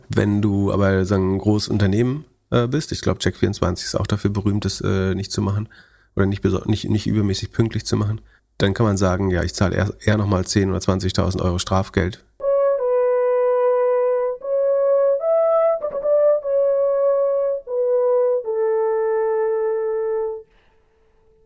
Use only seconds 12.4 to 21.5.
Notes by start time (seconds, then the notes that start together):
12.40 C#5
12.79 B4
14.41 C#5
15.20 E5
15.81 D5
15.91 C#5
16.02 D5
16.42 C#5
17.66 B4
18.44 A4